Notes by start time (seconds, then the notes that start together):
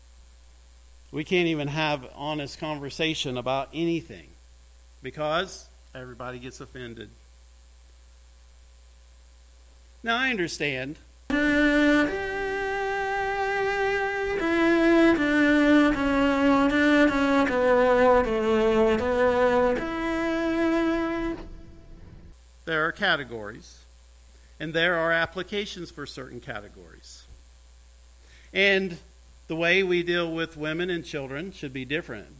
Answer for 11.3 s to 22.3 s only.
11.30 D4
12.07 G4
14.39 E4
15.16 D4
15.94 C#4
16.70 D4
17.08 C#4
17.48 B3
18.24 A3
18.99 B3
19.79 E4